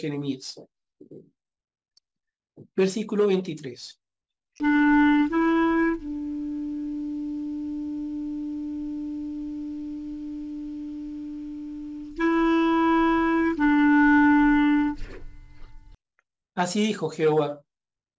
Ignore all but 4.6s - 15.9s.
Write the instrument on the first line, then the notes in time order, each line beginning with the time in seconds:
clarinet
4.60 D4
5.29 E4
5.96 D4
12.17 E4
13.57 D4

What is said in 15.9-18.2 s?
Así dijo Jehová,